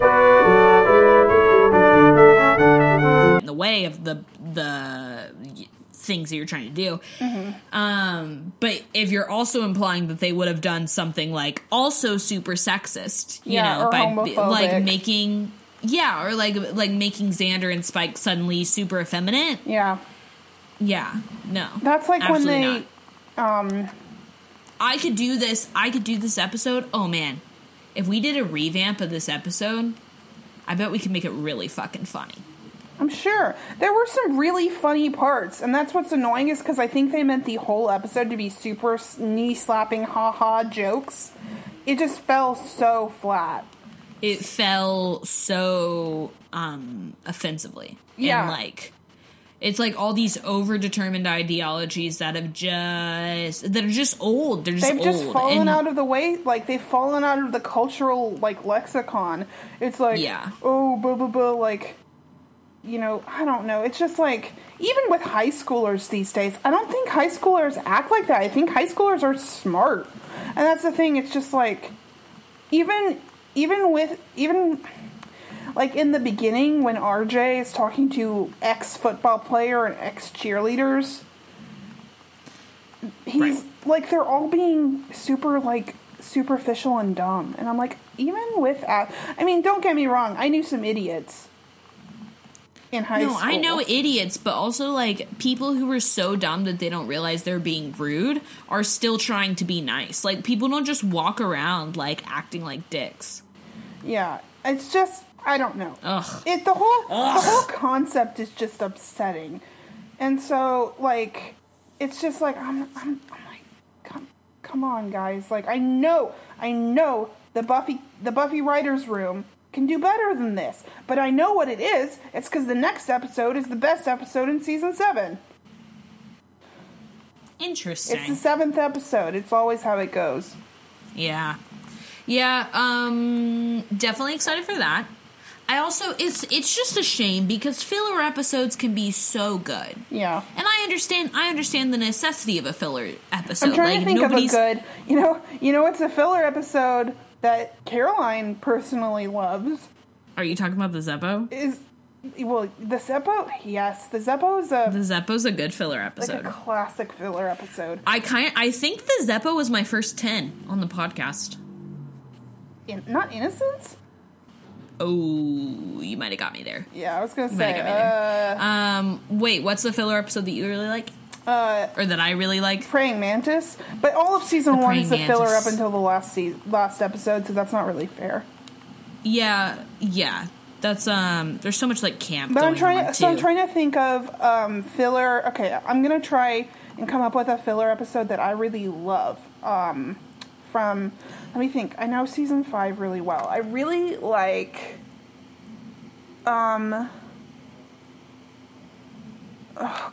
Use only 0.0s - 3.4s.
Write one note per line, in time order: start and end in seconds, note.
0.00 0.43 B3
0.00 0.84 F#4
0.00 0.42 B4
0.00 1.28 D5
0.42 0.87 F#3
0.42 0.85 A4
0.84 1.29 G#3
0.84 1.70 E4
0.84 1.28 B4
1.28 1.50 A3
1.28 2.89 A4
1.28 1.71 C#5
1.50 1.72 G3
1.71 1.93 F#3
1.71 2.36 D4
1.71 2.15 D5
1.93 2.14 D3
2.14 2.57 A3
2.14 2.57 E5
2.37 2.58 C#4
2.57 3.21 D3
2.57 3.01 D4
2.57 2.79 F#5
2.79 2.98 E5
2.89 2.98 G4
2.98 3.40 C4
2.98 3.40 A4
2.98 3.40 F#5
3.21 3.40 F3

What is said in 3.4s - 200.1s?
in the way of the the things that you're trying to do. Um, but if you're also implying that they would have done something like also super sexist, you Yeah, know, by homophobic. like making yeah, or like like making Xander and Spike suddenly super effeminate. Yeah. Yeah, no, That's like when they, not. um, I could do this. I could do this episode. Oh man, if we did a revamp of this episode, I bet we can make it really fucking funny. I'm sure there were some really funny parts, and that's what's annoying is because I think they meant the whole episode to be super knee slapping, ha ha jokes. It just fell so flat. It fell so um offensively. Yeah. And like it's like all these overdetermined ideologies that have just that are just old. They're just They've just old. fallen and out of the way, like they've fallen out of the cultural like lexicon. It's like, Yeah. oh, blah blah blah, like. You know, I don't know. It's just like even with high schoolers these days, I don't think high schoolers act like that. I think high schoolers are smart, and that's the thing. It's just like even even with even like in the beginning when RJ is talking to ex football player and ex cheerleaders, he's Right. like they're all being super like superficial and dumb, and I'm like even with I mean, don't get me wrong, I knew some idiots in high school. No, school. I know idiots, but also like people who are so dumb that they don't realize they're being rude are still trying to be nice. Like people don't just walk around like acting like dicks. Yeah, it's just I don't know. Ugh. It the whole Ugh. the whole concept is just upsetting, and so like it's just like I'm I'm, I'm like come come on guys like I know I know the Buffy the Buffy writers room can do better than this, but I know what it is. It's because the next episode is the best episode in season seven. Interesting. It's the seventh episode. It's always how it goes. Yeah. Yeah, um definitely excited for that. I also it's it's just a shame because filler episodes can be so good. Yeah. And I understand I understand the necessity of a filler episode. I'm trying like to think of a good. You know, you know, it's a filler episode that Caroline personally loves. Are you talking about the Zeppo? Is well, the Zeppo. Yes, the Zeppo is a The Zeppo's a good filler like episode. a classic filler episode. I kind I think the Zeppo was my first 10 on the podcast. In, not Innocence. Oh, you might have got me there. Yeah, I was gonna You say. have got me there. Uh, Um, wait, what's the filler episode that you really like, uh, or that I really like? praying mantis, but all of season one is a filler up until the last se- last episode, so that's not really fair. Yeah, yeah. That's um. There's so much like camp. But I'm trying. To, so I'm trying to think of um, filler. Okay, I'm gonna try and come up with a filler episode that I really love. Um, from let me think. I know season five really well. I really like. Um. Oh